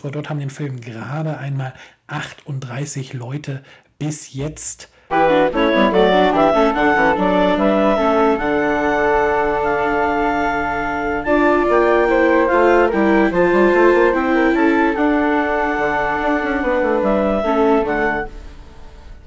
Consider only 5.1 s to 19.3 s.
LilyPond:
<<
  \new Staff \with { instrumentName = "clarinet" } { \time 4/4 \tempo 4 = 146 b'4 cis''4 d''4 e''4 | fis''4 d''4 e''2 | fis''2. f''4~ | f''2. a''4 |
g''2 f''4 g''4 | a''2 g''4 a''4 | fis''1~ | fis''4 e''2 fis''4 | }
  \new Staff \with { instrumentName = "flute" } { \time 4/4 g'8 fis'8 e'4 fis'4 g'8 a'8~ | a'2 b'4 a'4~ | a'1~ | a'2. d''4~ |
d''4 c''2 ais'4 | c''2~ c''8 ais'8 a'4~ | a'1 | b'2 a'2 | }
  \new Staff \with { instrumentName = "viola" } { \time 4/4 e'8 d'8 cis'8 b8 a8 d'4 cis'8 | d'8 cis'8 d'2 cis'4 | d'1~ | d'2. f'4~ |
f'4 e'4 f'4 e'4 | f'2 e'2 | d'1~ | d'2 cis'4 a4 | }
  \new Staff \with { instrumentName = "bassoon" } { \time 4/4 e4 a8 g8 fis4 e8 a8 | d8 e8 fis4 g4 a4 | d1~ | d2. d'4 |
ais2 a4 g4 | f8 g8 a8 ais8 c'4 cis'4 | d'2 d4 d'8 cis'8 | b8 a8 g4 a4 d4 | }
>>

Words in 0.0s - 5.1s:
aber dort haben den Film gerade einmal 38 Leute bis jetzt